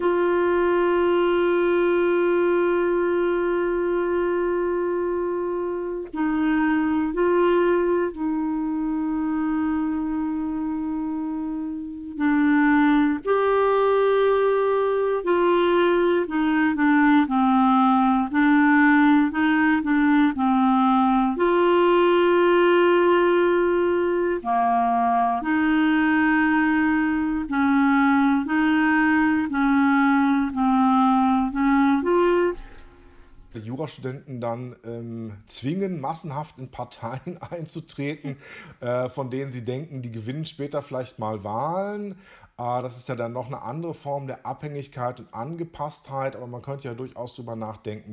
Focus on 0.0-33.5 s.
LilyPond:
\new Staff \with { instrumentName = "clarinet" } { \time 4/4 \tempo 4 = 59 f'1~ | f'2 dis'4 f'4 | dis'1 | d'4 g'2 f'4 |
dis'8 d'8 c'4 d'4 dis'8 d'8 | c'4 f'2. | ais4 dis'2 cis'4 | dis'4 cis'4 c'4 cis'8 f'8 | }